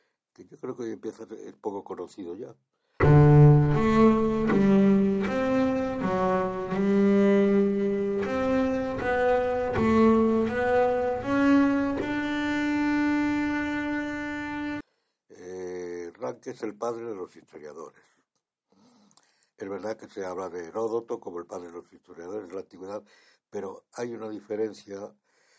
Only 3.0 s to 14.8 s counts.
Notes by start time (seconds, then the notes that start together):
3.02 D3
3.74 A3
4.50 G3
5.27 C4
6.01 F#3
6.74 G3
8.24 C4
9.00 B3
9.76 A3
10.48 B3
11.22 C#4
12.00 D4